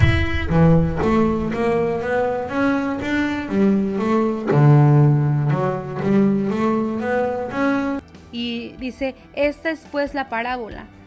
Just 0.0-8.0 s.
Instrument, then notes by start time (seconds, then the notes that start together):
double bass
0.00 E4
0.49 E3
1.01 A3
1.52 A#3
2.01 B3
2.49 C#4
3.01 D4
3.48 G3
3.99 A3
4.51 D3
5.50 F#3
6.02 G3
6.50 A3
7.00 B3
7.51 C#4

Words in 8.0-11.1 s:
Y dice, esta es pues la parábola.